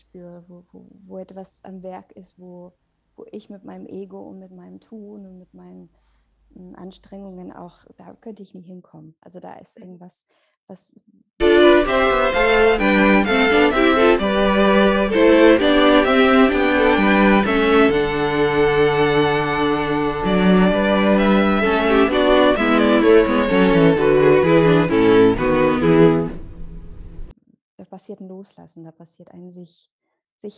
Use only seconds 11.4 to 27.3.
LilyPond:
<<
  \new Staff \with { instrumentName = "violin" } { \time 4/4 \tempo 4 = 129 d''4 e''4 f''4 g''4 | f''4 e''4 d''2 | c''4 d''4 e''4 g''4~ | g''4 e''4 fis''2~ |
fis''2. d''4~ | d''4 e''2 d''4 | e''8 d''8 cis''2 b'4~ | b'4 a'4 b'4 gis'4 | }
  \new Staff \with { instrumentName = "violin" } { \time 4/4 a'8 b'8 c''2 b'4 | a'4 g'8 a'8 b'2 | a'4 g'2~ g'8 a'8 | b'4 a'2.~ |
a'1 | b'2 a'8 g'8 fis'4 | e'2 a'4. gis'16 fis'16 | gis'4 e'4 fis'4 e'4 | }
  \new Staff \with { instrumentName = "viola" } { \time 4/4 f'4 g'4 a'4 d'4 | c'8 d'8 e'8 f'8 g'2 | e'4 d'4 c'4 d'4~ | d'4 cis'4 d'2~ |
d'1~ | d'2 cis'4 d'4 | b4 a8 b8 cis'4 fis'4 | e'8 d'8 cis'4 b2 | }
  \new Staff \with { instrumentName = "cello" } { \time 4/4 d'4 c'8 b8 a4 g4 | a8 b8 c'4 g2 | a4 b4 c'4 b4 | g4 a4 d2~ |
d2. fis4 | g2 a4 b4 | gis4 a8 gis8 fis8 e8 d4 | e4 a,4 dis4 e4 | }
>>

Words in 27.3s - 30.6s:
da passiert ein Loslassen, da passiert ein sich, sich